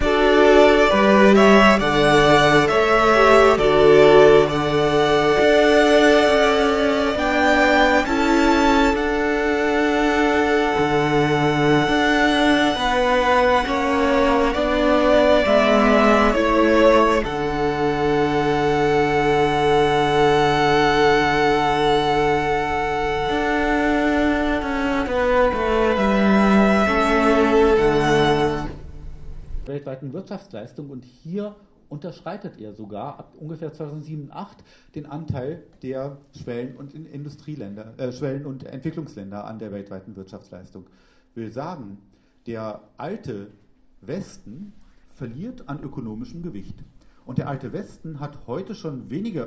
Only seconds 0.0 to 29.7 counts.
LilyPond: <<
  \new Staff \with { instrumentName = "violin" } { \time 4/4 \tempo 4 = 67 d''4. e''8 fis''4 e''4 | d''4 fis''2. | g''4 a''4 fis''2~ | fis''1~ |
fis''4~ fis''16 e''4 cis''4 fis''8.~ | fis''1~ | fis''1~ | fis''4 e''2 fis''4 | }
  \new Staff \with { instrumentName = "violin" } { \time 4/4 a'4 b'8 cis''8 d''4 cis''4 | a'4 d''2.~ | d''4 a'2.~ | a'2~ a'16 b'4 cis''8.~ |
cis''16 d''2 cis''4 a'8.~ | a'1~ | a'1 | b'2 a'2 | }
  \new Staff \with { instrumentName = "viola" } { \time 4/4 fis'4 g'4 a'4. g'8 | fis'4 a'2. | d'4 e'4 d'2~ | d'2.~ d'16 cis'8.~ |
cis'16 d'4 b4 e'4 d'8.~ | d'1~ | d'1~ | d'2 cis'4 a4 | }
  \new Staff \with { instrumentName = "cello" } { \time 4/4 d'4 g4 d4 a4 | d2 d'4 cis'4 | b4 cis'4 d'2 | d4~ d16 d'4 b4 ais8.~ |
ais16 b4 gis4 a4 d8.~ | d1~ | d2 d'4. cis'8 | b8 a8 g4 a4 d4 | }
>>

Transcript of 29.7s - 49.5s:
weltweiten Wirtschaftsleistung und hier unterschreitet er sogar ab ungefähr 2007, 2008 den Anteil der Schwellen- und Industrieländer, äh, Schwellen- und Entwicklungsländer an der weltweiten Wirtschaftsleistung. Will sagen, der alte Westen verliert an ökonomischem Gewicht. Und der alte Westen hat heute schon weniger